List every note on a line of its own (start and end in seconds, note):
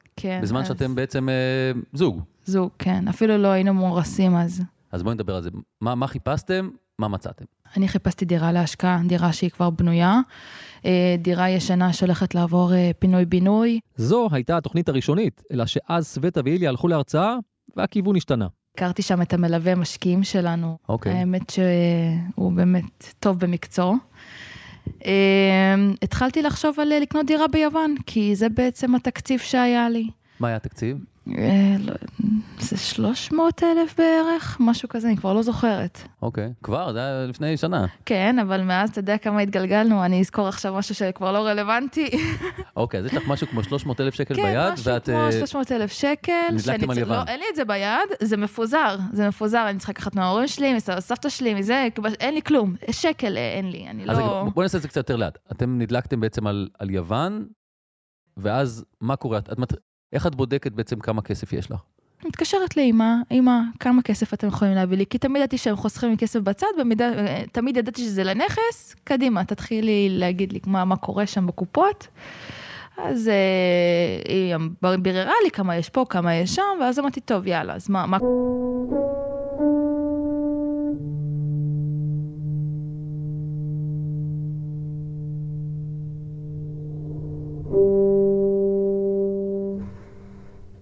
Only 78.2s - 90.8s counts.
78.20 78.88 B3
78.91 79.58 C#4
79.58 80.92 D4
80.92 87.71 D3
87.71 89.76 G3